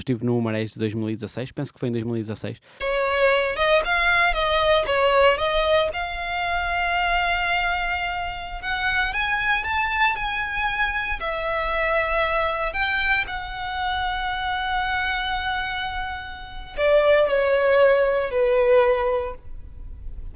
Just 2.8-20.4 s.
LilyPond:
\new Staff \with { instrumentName = "violin" } { \time 4/4 \tempo 4 = 116 cis''4. dis''8 f''4 dis''4 | cis''4 dis''4 f''2~ | f''2.~ f''16 fis''8.~ | fis''16 gis''4 a''4 gis''4.~ gis''16~ |
gis''16 e''2. g''8.~ | g''16 fis''2.~ fis''8.~ | fis''2. d''4 | cis''2 b'2 | }